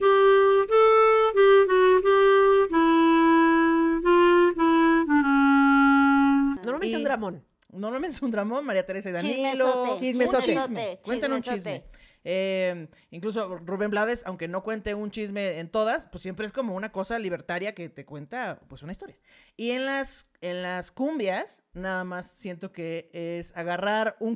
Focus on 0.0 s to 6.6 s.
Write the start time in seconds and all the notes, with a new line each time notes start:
0.00 G4
0.68 A4
1.34 G4
1.66 F#4
2.02 G4
2.69 E4
4.01 F4
4.55 E4
5.06 D4
5.21 C#4